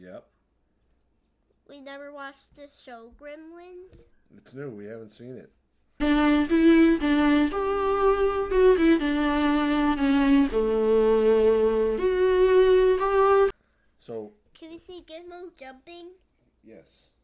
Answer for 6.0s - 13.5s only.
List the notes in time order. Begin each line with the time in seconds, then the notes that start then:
6.00 D4
6.49 E4
7.00 D4
7.51 G4
8.51 F#4
8.77 E4
8.99 D4
9.97 C#4
10.51 A3
11.98 F#4
12.99 G4